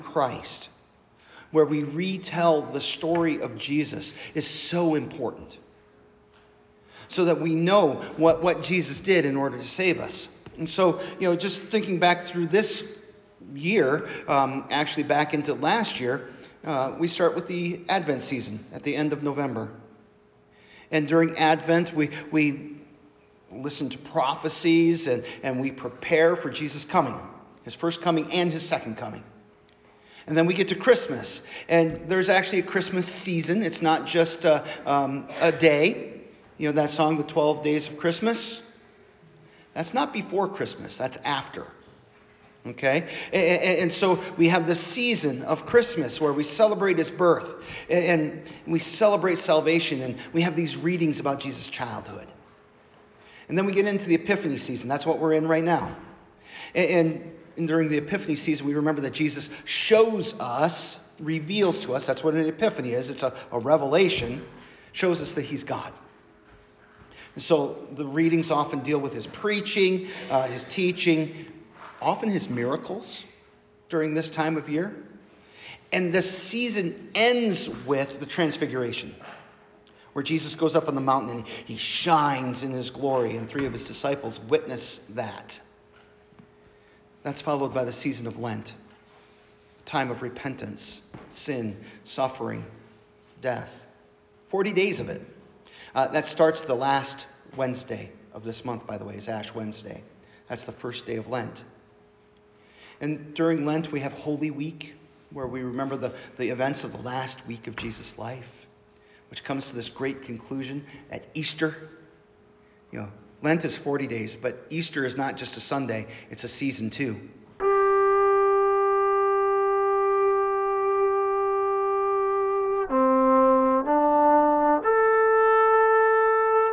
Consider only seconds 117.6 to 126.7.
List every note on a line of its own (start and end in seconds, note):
117.60 122.89 G4
122.89 123.84 C4
123.84 124.81 D4
124.84 126.73 A4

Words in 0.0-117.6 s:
Christ, where we retell the story of Jesus, is so important. So that we know what, what Jesus did in order to save us. And so, you know, just thinking back through this year, um, actually back into last year, uh, we start with the Advent season at the end of November. And during Advent, we, we listen to prophecies and, and we prepare for Jesus' coming, his first coming and his second coming. And then we get to Christmas. And there's actually a Christmas season, it's not just a, um, a day. You know that song, The 12 Days of Christmas? That's not before Christmas, that's after. Okay? And, so we have the season of Christmas where we celebrate his birth and we celebrate salvation and we have these readings about Jesus' childhood. And then we get into the Epiphany season. That's what we're in right now. And, during the Epiphany season, we remember that Jesus shows us, reveals to us, that's what an Epiphany is it's a, a revelation, shows us that he's God. And so the readings often deal with his preaching, uh, his teaching, often his miracles during this time of year. And the season ends with the transfiguration, where Jesus goes up on the mountain and he shines in his glory, and three of his disciples witness that. That's followed by the season of Lent, time of repentance, sin, suffering, death. 40 days of it. Uh, that starts the last Wednesday of this month, by the way, is Ash Wednesday. That's the first day of Lent. And during Lent, we have Holy Week, where we remember the, the events of the last week of Jesus' life, which comes to this great conclusion at Easter. You know, Lent is 40 days, but Easter is not just a Sunday, it's a season too.